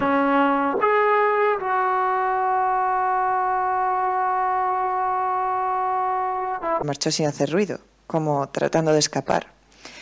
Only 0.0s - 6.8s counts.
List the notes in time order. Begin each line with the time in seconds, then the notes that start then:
0.00 C#4
0.80 G#4
1.59 F#4
6.61 E4